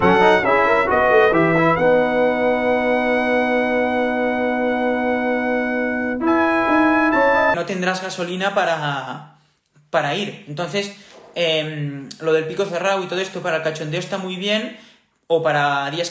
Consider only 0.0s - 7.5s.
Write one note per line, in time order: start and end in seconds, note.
0.00 0.43 F#3
0.00 0.20 C#4
0.00 0.42 A4
0.00 0.44 F#5
0.20 0.42 D#4
0.43 0.87 C#4
0.43 0.86 E4
0.43 0.66 G#4
0.43 0.89 E5
0.66 0.87 A#4
0.86 1.10 B3
0.86 1.31 F#4
0.86 7.10 B4
0.86 1.33 D#5
1.10 1.31 A3
1.31 1.75 E3
1.31 1.55 G4
1.31 1.76 E5
1.57 1.79 E4
1.76 6.20 B3
1.76 6.20 D#4
1.76 6.20 F#5
6.20 7.54 E4
6.20 6.65 E4
6.20 7.11 G#5
6.68 7.12 D#4
7.11 7.54 C#4
7.11 7.34 C#5
7.11 7.54 A5
7.34 7.54 D#5